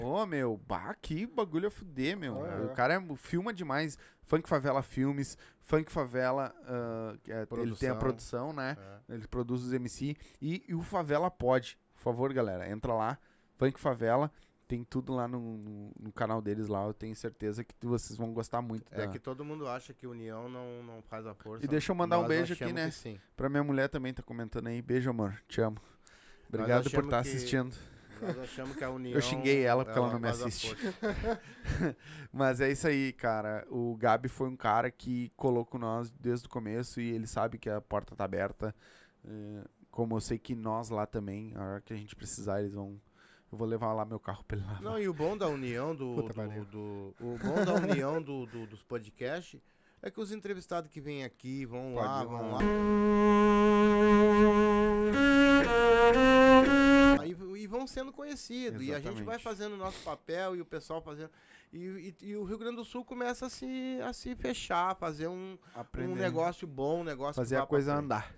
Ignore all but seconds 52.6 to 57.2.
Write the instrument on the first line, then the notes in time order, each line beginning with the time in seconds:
cello
52.60 G#3
55.13 C#4
55.64 A#3
56.14 C4
56.66 C#4